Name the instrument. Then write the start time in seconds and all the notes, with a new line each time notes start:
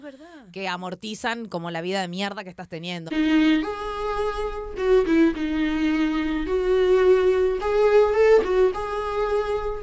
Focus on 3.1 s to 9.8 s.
viola
3.11 D#4
3.62 G#4
4.77 F#4
5.06 E4
5.35 D#4
6.46 F#4
7.60 G#4
8.14 A4
8.44 F#4
8.74 G#4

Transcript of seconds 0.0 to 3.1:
verdad. que amortizan como la vida de mierda que estás teniendo.